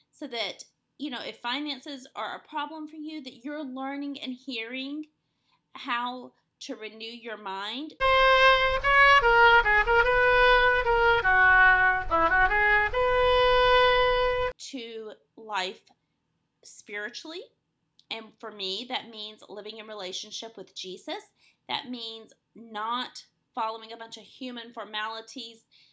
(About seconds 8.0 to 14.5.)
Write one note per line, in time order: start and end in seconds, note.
8.00 8.79 C5
8.83 9.22 C#5
9.22 9.62 A#4
9.63 9.84 G#4
9.86 10.03 A#4
10.03 10.85 B4
10.85 11.22 A#4
11.22 12.04 F#4
12.09 12.29 E4
12.29 12.48 F#4
12.48 12.89 G#4
12.92 14.52 B4